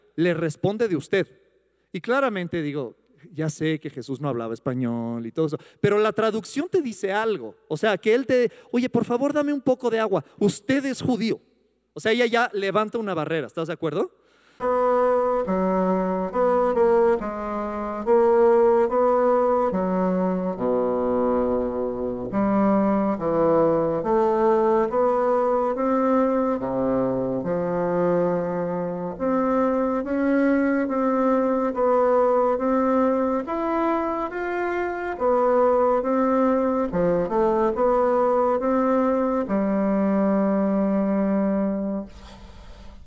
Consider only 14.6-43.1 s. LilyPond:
\new Staff \with { instrumentName = "bassoon" } { \time 4/4 \tempo 4 = 70 b4 fis4 b8 ais8 gis4 | ais4 b4 fis4 b,4~ | b,4 g4 e4 a4 | b4 c'4 c4 f4~ |
f4 c'4 cis'4 c'4 | b4 c'4 e'4 f'4 | b4 c'4 f8 a8 b4 | c'4 g2. | }